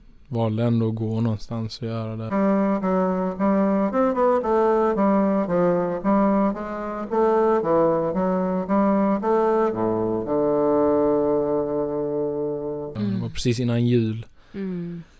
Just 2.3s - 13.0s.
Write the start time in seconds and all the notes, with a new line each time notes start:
2.30 G3
2.81 F#3
3.38 G3
3.91 C4
4.13 B3
4.42 A3
4.95 G3
5.47 F3
6.03 G3
6.53 G#3
7.10 A3
7.62 E3
8.13 F#3
8.67 G3
9.21 A3
9.72 A2
10.25 D3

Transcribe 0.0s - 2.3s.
valde ändå att gå någonstans och göra det.